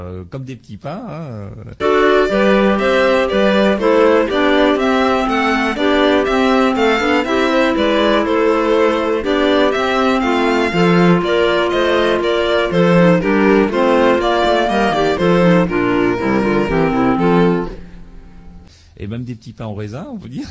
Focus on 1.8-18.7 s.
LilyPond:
<<
  \new Staff \with { instrumentName = "violin" } { \time 4/4 \tempo 4 = 121 d''2 e''4 d''4 | c''4 d''4 e''4 fis''4 | d''4 e''4 f''4 e''4 | d''4 c''2 d''4 |
e''4 f''2 d''4 | dis''4 d''4 c''4 ais'4 | c''4 d''4 dis''8 d''8 c''4 | ais'2. a'4 | }
  \new Staff \with { instrumentName = "clarinet" } { \time 4/4 a'4 b'4 c''4 b'4 | a'4 g'2 a'4 | g'2 a'4 g'8 c''8 | b'4 a'2 g'4~ |
g'4 f'4 a'4 ais'4 | c''4 ais'4 a'4 g'4 | f'2 ais'8 g'8 a'4 | f'4 e'8 f'8 g'8 e'8 f'4 | }
  \new Staff \with { instrumentName = "clarinet" } { \time 4/4 fis'4 g'2. | e'4 d'4 c'2 | d'4 c'4. d'8 e'4~ | e'2. d'4 |
c'2 f'2~ | f'2~ f'8 dis'8 d'4 | c'4 ais2 f'8 dis'8 | d'4 g4 c'2 | }
  \new Staff \with { instrumentName = "cello" } { \time 4/4 d'4 g4 c'4 g4 | a4 b4 c'4 a4 | b4 c'4 a8 b8 c'4 | gis4 a2 b4 |
c'4 a4 f4 ais4 | a4 ais4 f4 g4 | a4 ais8 a8 g8 dis8 f4 | ais,4 c8 d8 e8 c8 f4 | }
>>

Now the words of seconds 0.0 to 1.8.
comme des petits pains, hein,